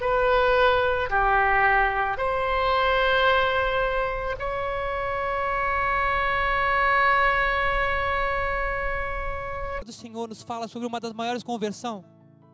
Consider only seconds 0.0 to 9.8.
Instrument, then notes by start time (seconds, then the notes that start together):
oboe
0.00 B4
1.10 G4
2.17 C5
4.38 C#5